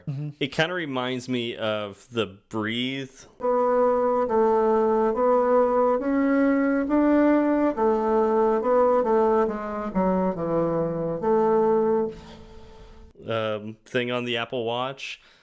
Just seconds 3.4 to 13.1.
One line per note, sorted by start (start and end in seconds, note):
3.40 4.27 B3
4.27 5.14 A3
5.14 5.98 B3
5.98 6.85 C#4
6.88 7.75 D4
7.76 8.61 A3
8.61 9.03 B3
9.03 9.47 A3
9.47 9.91 G#3
9.94 10.35 F#3
10.35 11.20 E3
11.20 12.07 A3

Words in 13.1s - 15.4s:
um, thing on the Apple Watch